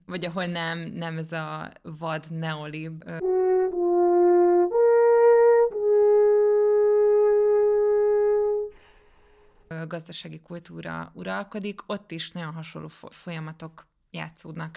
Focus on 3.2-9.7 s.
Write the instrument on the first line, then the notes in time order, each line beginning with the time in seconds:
horn
3.20 F#4
3.71 F4
4.70 A#4
5.70 G#4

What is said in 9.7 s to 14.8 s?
gazdasági kultúra uralkodik, ott is nagyon hasonló folyamatok játszódnak